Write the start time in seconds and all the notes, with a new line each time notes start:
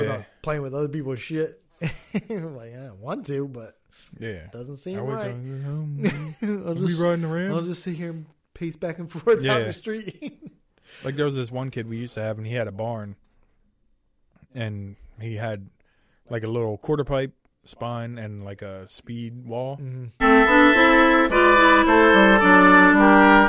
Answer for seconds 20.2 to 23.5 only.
20.20 A3 C4 A4 E5
20.45 B3 D4
20.74 C4 E4
21.29 G#3 F4 B4 D5
21.56 E4
21.86 A3 A4 C5
22.13 G3
22.39 F#3 D4 D5
22.93 G3 G4
22.99 A#4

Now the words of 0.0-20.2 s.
about playing with other people's shit. Like, I want to, but Yeah. it doesn't seem right. home. I'll just, riding I'll just sit here and pace back and forth Yeah. down the street. Like there was this one kid we used to have, and he had a barn, and he had like a little quarter pipe spine and like a speed wall, Mhm.